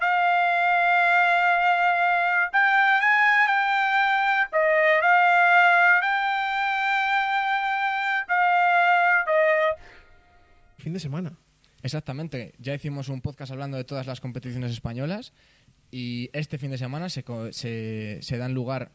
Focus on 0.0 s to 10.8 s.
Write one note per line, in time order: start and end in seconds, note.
0.00 2.50 F5
2.52 3.00 G5
3.00 3.47 G#5
3.47 4.47 G5
4.52 5.01 D#5
5.01 6.01 F5
6.01 8.26 G5
8.28 9.26 F5
9.26 9.76 D#5